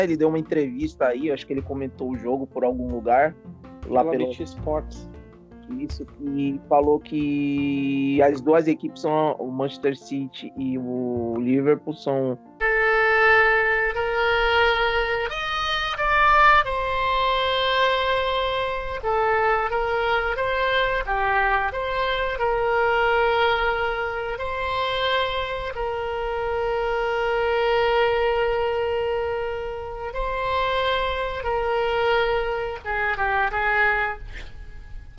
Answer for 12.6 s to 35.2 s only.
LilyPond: \new Staff \with { instrumentName = "oboe" } { \time 4/4 \tempo 4 = 89 a'2 ais'2 | dis''4 d''4 c''2~ | c''4. a'4 ais'4 c''8~ | c''8 g'4 c''4 ais'4.~ |
ais'4. c''2 ais'8~ | ais'1~ | ais'2 c''2 | ais'2 gis'8 g'8 gis'4 | }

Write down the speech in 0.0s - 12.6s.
Ele deu uma entrevista aí, acho que ele comentou o jogo por algum lugar. Lá Pela pelo Sports. isso e falou que as duas equipes são o Manchester City e o Liverpool são